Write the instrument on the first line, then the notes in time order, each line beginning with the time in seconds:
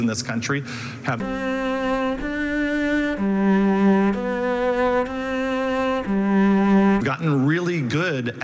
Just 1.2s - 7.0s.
cello
1.20 C4
2.20 D4
3.17 G3
4.13 B3
5.06 C4
6.06 G3